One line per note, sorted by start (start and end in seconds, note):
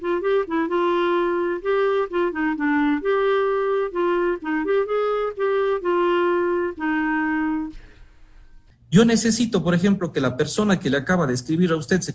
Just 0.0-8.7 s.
0.00 0.21 F4
0.21 0.44 G4
0.47 0.68 E4
0.68 1.61 F4
1.62 2.08 G4
2.10 2.32 F4
2.32 2.55 D#4
2.55 3.01 D4
3.01 3.91 G4
3.91 4.37 F4
4.41 4.64 D#4
4.64 4.86 G4
4.86 5.32 G#4
5.36 5.81 G4
5.81 6.74 F4
6.77 7.70 D#4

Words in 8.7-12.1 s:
Yo necesito, por ejemplo, que la persona que le acaba de escribir a usted se